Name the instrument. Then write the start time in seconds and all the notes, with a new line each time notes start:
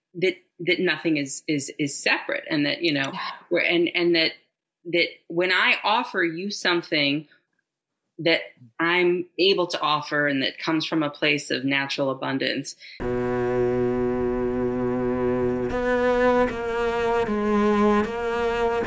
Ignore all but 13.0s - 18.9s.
cello
13.00 B2
15.70 B3
16.50 A#3
17.26 G#3
18.04 A#3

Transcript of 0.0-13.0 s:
that that nothing is is is separate, and that you know, yeah. and and that that when I offer you something that I'm able to offer and that comes from a place of natural abundance